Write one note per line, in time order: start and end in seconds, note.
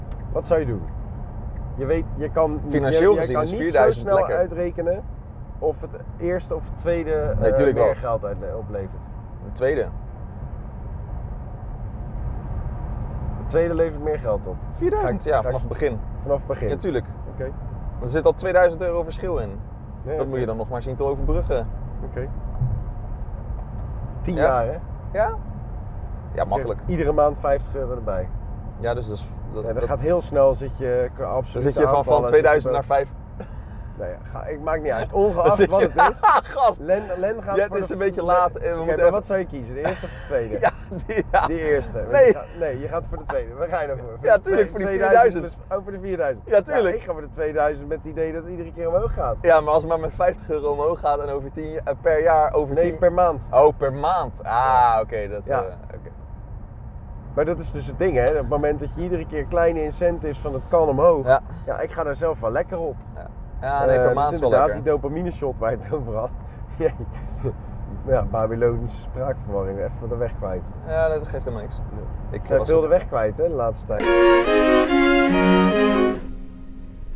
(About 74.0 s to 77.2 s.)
74.00 74.46 A#3
74.00 74.45 F4
74.00 74.42 A#4
74.00 74.44 C#5
74.44 74.87 C4
74.44 74.88 D#4
74.44 74.66 G#4
74.44 74.86 D#5
74.66 74.87 F#4
74.87 75.28 C#4
74.87 75.73 C#4
74.87 75.30 F4
74.87 75.30 F5
75.28 75.71 F#3
75.28 75.71 A#4
75.28 76.15 D#5
75.71 76.13 G#3
75.71 76.15 C4
75.71 75.92 G#4
75.94 76.15 F#4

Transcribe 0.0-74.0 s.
Wat zou je doen? Je weet, je kan, Financieel je, kan niet 4000 zo snel lekker. uitrekenen of het eerste of het tweede Nee, meer wel. geld oplevert. Een tweede. Het tweede levert meer geld op. 4000? Ga ik- Ja, vanaf het begin. Vanaf het begin. Ja, natuurlijk. Oké. Er zit al 2000 euro verschil in. Nee, dat moet je dan nog maar zien te overbruggen. Oké. Tien Ja. jaar, hè? Ja? Ja, makkelijk. Krijg Iedere maand 50 euro erbij. Ja, dus dat, is- dat, Ja, dat dat- gaat heel snel, zit je qua dan absoluut zit je van, van 2000 naar 5. Nou ja, ga, ik maak niet uit. Ongeacht wat het is. Gast! Len, Len gaat Ja, het is de- een beetje laat en we moeten even- wat zou je kiezen? De eerste of de tweede? Ja, die, ja. Die eerste. Nee. je gaat- nee, je gaat voor de tweede. Waar ga je nou voor? Ja, de tuurlijk, twee- voor die 2000 4000. plus- Oh, voor de 4000. Ja, tuurlijk. ik ga voor de 2000 met het idee dat het iedere keer omhoog gaat. ja, maar als het maar met 50 euro omhoog gaat en over 10, jaar- eh, per jaar over Nee, 10... per maand. Oh, per maand. Ah, oké. dat, Ja. oké. Maar dat is dus het ding, hè? Op het moment dat je iedere keer kleine incentives van het kan omhoog. Ja. Ja, ik ga daar zelf wel lekker op. Ja. Ja, nee, Eh, maand dus is wel inderdaad, die dopamine shot waar je het over had. ja, Babylonische spraakverwarring, even de weg kwijt. Ja, dat geeft helemaal niks. Ik We zijn veel de weg kwijt, hè, de laatste tijd.